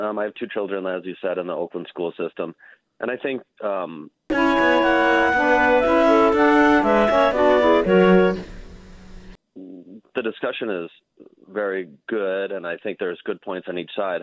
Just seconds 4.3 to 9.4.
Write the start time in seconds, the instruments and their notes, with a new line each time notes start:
4.30 cello C#4, saxophone E4, clarinet C#5 G#5
4.59 cello B3
4.82 cello A#3, clarinet F#5
5.33 cello B3, saxophone D4, clarinet B4
5.80 cello C#4, saxophone E4, clarinet E5
6.07 clarinet A4
6.32 cello D4, saxophone D4, clarinet F#5
6.83 cello G#3, clarinet B4 E5
7.07 cello A#3, saxophone C#4, clarinet C#5
7.31 cello B3, saxophone D4, clarinet F#4 D5
7.59 saxophone E4, clarinet G#4
7.84 cello F#3, saxophone F#4, clarinet A#4 C#5